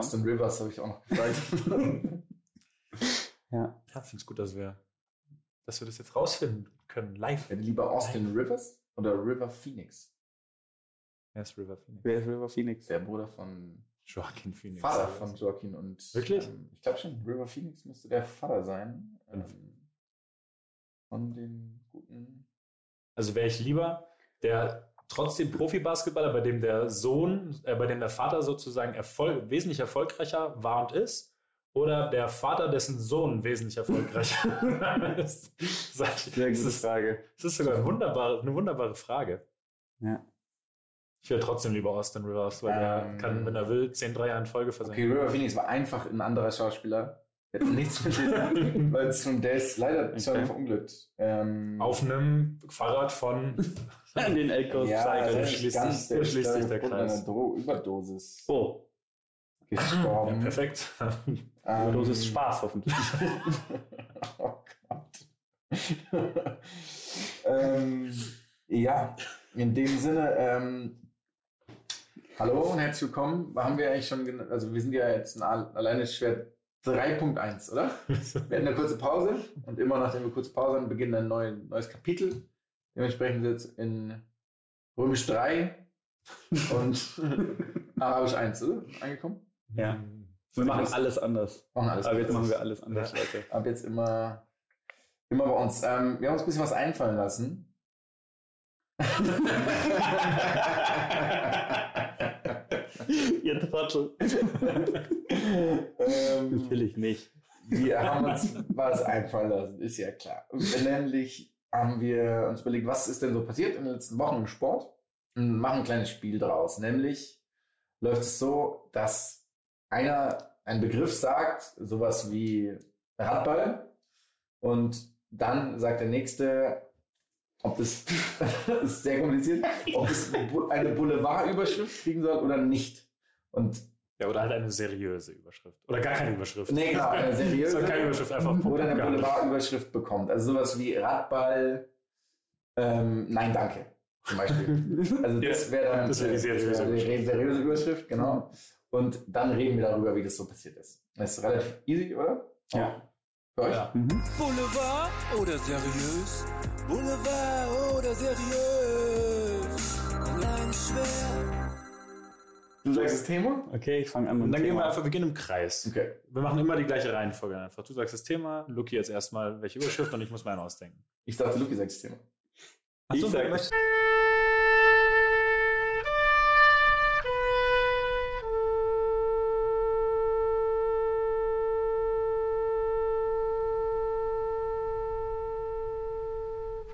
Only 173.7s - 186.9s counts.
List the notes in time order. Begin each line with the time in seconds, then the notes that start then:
173.71 A4
176.04 D5
177.24 B4
178.42 A4